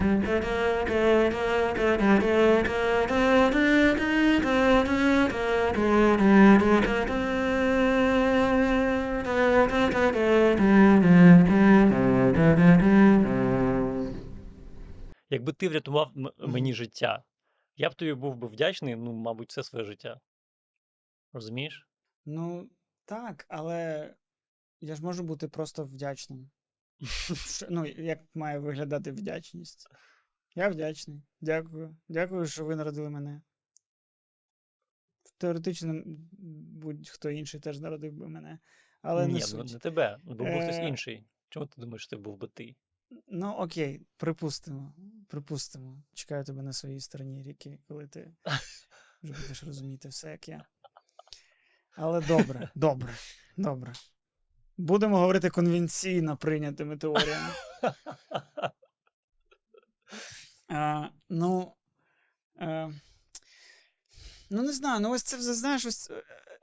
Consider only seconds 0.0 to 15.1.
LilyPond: \new Staff \with { instrumentName = "cello" } { \time 4/4 \tempo 4 = 136 g8 a8 ais4 a4 ais4 | a8 g8 a4 ais4 c'4 | d'4 dis'4 c'4 cis'4 | ais4 gis4 g4 gis8 ais8 |
c'1~ | c'4 b4 c'8 b8 a4 | g4 f4 g4 c4 | e8 f8 g4 c2 | }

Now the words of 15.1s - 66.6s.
Якби ти врятував мені життя, я б тобі був би вдячний, ну, мабуть, все своє життя. Розумієш? Ну, так, але я ж можу бути просто вдячним. Ну, як має виглядати вдячність? Я вдячний. Дякую. Дякую, що ви народили мене. Теоретично, будь-хто інший теж народив би мене. Але Ні, не ну, суть. не тебе, бо був хтось Е, інший. Чому ти думаєш, що це був би ти? Ну, окей, припустимо. Припустимо. Чекаю тебе на своїй стороні ріки, коли ти вже будеш розуміти все, як я. Але добре, добре, добре. Будемо говорити конвенційно прийнятими теоріями. А, ну, е, ну, не знаю, ну ось це знаєш, ось, е,